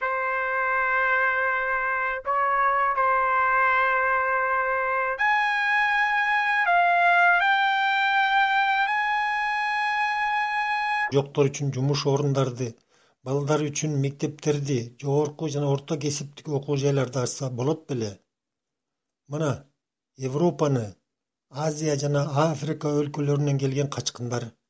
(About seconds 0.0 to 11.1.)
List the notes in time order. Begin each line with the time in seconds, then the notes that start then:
0.01 C5
2.25 C#5
2.96 C5
5.18 G#5
6.66 F5
7.40 G5
8.87 G#5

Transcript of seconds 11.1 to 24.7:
жоктор үчүн жумуш орундарды балдар үчүн мектептерди жогорку жана орто кесиптик окуу жайларды ачса болот беле. Мына европаны азия жана африка өлкөлөрүнөн келген качкындар